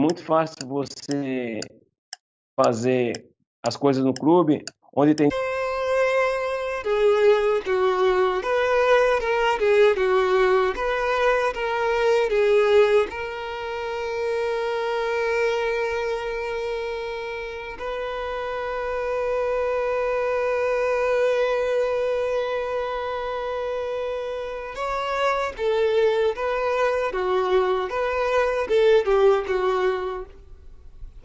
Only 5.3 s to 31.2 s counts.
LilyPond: \new Staff \with { instrumentName = "violin" } { \time 4/4 \tempo 4 = 77 c''2 gis'4 fis'4 | b'4 ais'8 gis'8 fis'4 b'4 | ais'4 gis'4 ais'2~ | ais'1 |
b'1~ | b'1~ | b'4 cis''4 a'4 b'4 | fis'4 b'4 a'8 g'8 fis'4 | }